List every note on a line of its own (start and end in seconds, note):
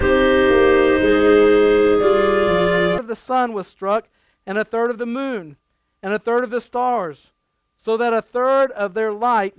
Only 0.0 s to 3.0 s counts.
0.00 0.49 C4
0.00 1.99 D#4
0.00 1.00 G4
0.00 1.99 C5
0.49 0.99 A#3
1.01 2.01 G#3
1.01 2.98 G#4
1.99 2.47 G3
1.99 2.98 F4
1.99 2.98 D5
2.47 2.97 F3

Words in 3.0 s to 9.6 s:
of the sun was struck and a third of the moon and a third of the stars so that a third of their light